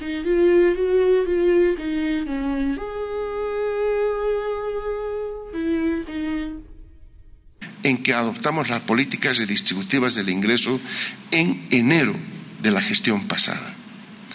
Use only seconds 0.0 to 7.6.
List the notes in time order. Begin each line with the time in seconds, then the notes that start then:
0.00 D#4
0.24 F4
0.75 F#4
1.26 F4
1.77 D#4
2.26 C#4
2.76 G#4
5.53 E4
6.07 D#4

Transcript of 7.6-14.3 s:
en que adoptamos las políticas redistributivas del ingreso en enero de la gestión pasada.